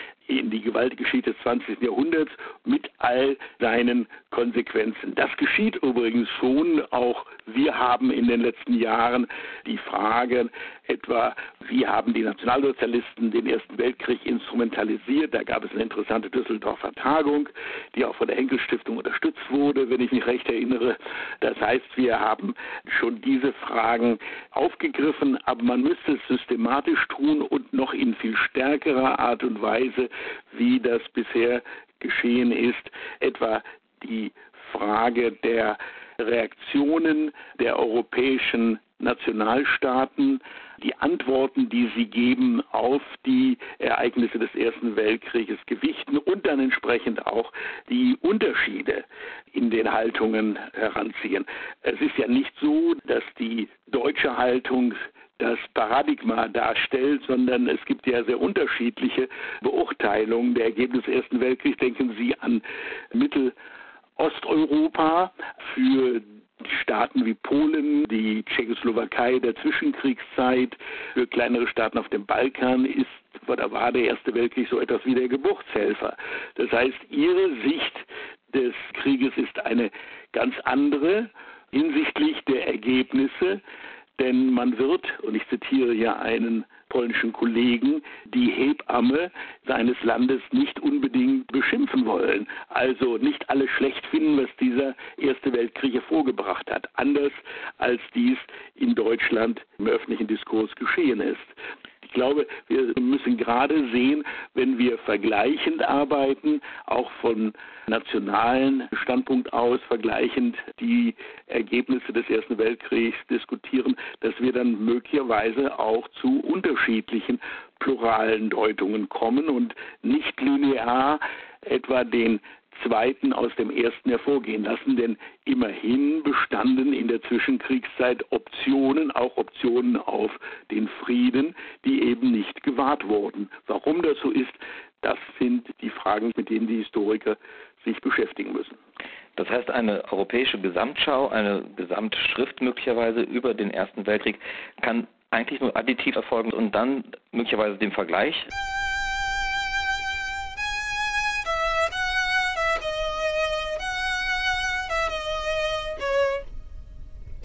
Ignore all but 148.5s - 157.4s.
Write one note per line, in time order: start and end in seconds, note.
148.50 150.56 G5
150.56 151.44 G#5
151.45 151.89 E5
151.92 152.56 F#5
152.56 152.78 E5
152.81 153.78 D#5
153.78 154.89 F#5
154.89 155.09 E5
155.09 155.97 D#5
155.99 156.44 C#5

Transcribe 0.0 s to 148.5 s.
in die Gewaltgeschichte des 20. Jahrhunderts mit all seinen Konsequenzen. Das geschieht übrigens schon. Auch wir haben in den letzten Jahren die Frage etwa, wie haben die Nationalsozialisten den Ersten Weltkrieg instrumentalisiert. Da gab es eine interessante Düsseldorfer Tagung, die auch von der Henkel Stiftung unterstützt wurde, wenn ich mich recht erinnere. Das heißt, wir haben schon diese Fragen aufgegriffen, aber man müsste es systematisch tun und noch in viel stärkerer Art und Weise, wie das bisher geschehen ist, etwa die Frage der Reaktionen der europäischen Nationalstaaten, die Antworten, die sie geben auf die Ereignisse des Ersten Weltkrieges gewichten und dann entsprechend auch die Unterschiede in den Haltungen heranziehen. Es ist ja nicht so, dass die deutsche Haltung das Paradigma darstellt, sondern es gibt ja sehr unterschiedliche Beurteilungen der Ergebnisse des Ersten Weltkriegs. Denken Sie an Mittelosteuropa für Staaten wie Polen, die Tschechoslowakei der Zwischenkriegszeit, für kleinere Staaten auf dem Balkan ist da war der Erste Weltkrieg so etwas wie der Geburtshelfer. Das heißt, ihre Sicht des Krieges ist eine ganz andere hinsichtlich der Ergebnisse, denn man wird, und ich zitiere hier einen polnischen Kollegen, die Hebamme seines Landes nicht unbedingt beschimpfen wollen. Also nicht alle schlecht finden, was dieser Erste Weltkrieg hervorgebracht hat. Anders als dies in Deutschland im öffentlichen Diskurs geschehen ist. Ich glaube, wir müssen gerade sehen, wenn wir vergleichend arbeiten, auch von nationalen Standpunkt aus vergleichend die Ergebnisse des Ersten Weltkriegs diskutieren, dass wir dann möglicherweise auch zu unterschiedlichen pluralen Deutungen kommen und nicht linear etwa den zweiten aus dem ersten hervorgehen lassen, denn immerhin bestanden in der Zwischenkriegszeit Optionen, auch Optionen auf den Frieden, die eben nicht gewahrt wurden. Warum das so ist, das sind die Fragen, mit denen die Historiker sich beschäftigen müssen. Das heißt, eine europäische Gesamtschau, eine Gesamtschrift möglicherweise über den Ersten Weltkrieg kann eigentlich nur additiv erfolgen und dann möglicherweise den Vergleich